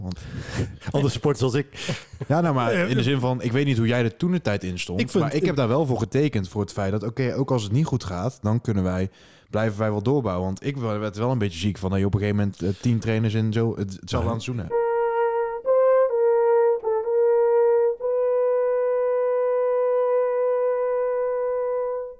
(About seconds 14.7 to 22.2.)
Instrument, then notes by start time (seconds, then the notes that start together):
horn
14.70 A#4
15.64 C5
16.09 A#4
16.82 A4
17.04 A#4
18.00 B4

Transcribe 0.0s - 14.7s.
Want, Andere supporters als ik. ja, nou maar in de zin van, ik weet niet hoe jij er toen de tijd in stond, Ik vind- maar ik heb daar wel voor getekend voor het feit dat, oké, ook als het niet goed gaat, dan kunnen wij, blijven wij wel doorbouwen. Want ik werd wel een beetje ziek van dat je op een gegeven moment eh, tien trainers en zo het, hetzelfde aan het doen hebt.